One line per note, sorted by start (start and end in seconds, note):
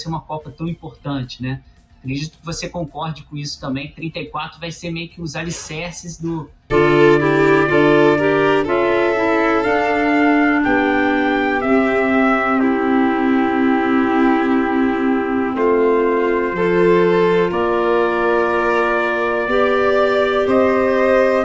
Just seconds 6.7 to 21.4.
6.70 7.66 D3
6.70 7.19 F4
6.70 7.19 A4
6.70 8.66 D5
7.19 7.68 E4
7.19 7.69 G4
7.68 8.66 D4
7.68 8.17 F4
7.68 8.17 A4
8.17 8.66 G4
8.17 8.63 A#4
8.63 9.64 C#4
8.63 9.15 F4
8.63 10.60 A4
8.63 9.63 E5
9.15 9.64 E4
9.63 11.60 D4
9.63 10.64 D4
9.63 10.61 F5
10.64 11.64 B3
10.64 12.60 G4
10.64 11.61 G5
11.61 16.53 C4
11.61 15.55 C4
11.61 12.59 E5
12.59 15.55 E4
12.59 15.54 G4
15.55 16.52 A3
15.55 16.55 F4
15.55 17.52 C5
16.52 17.50 F3
16.52 19.48 F4
16.52 17.51 A4
17.51 19.47 A#3
17.51 19.47 A#4
17.51 20.47 D5
19.47 20.45 B3
19.47 21.44 G4
19.47 20.46 D5
20.46 21.44 C4
20.46 21.44 C5
20.46 21.44 D#5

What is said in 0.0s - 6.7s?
ser uma Copa tão importante, né? Acredito que você concorde com isso também. 34 vai ser meio que os alicerces do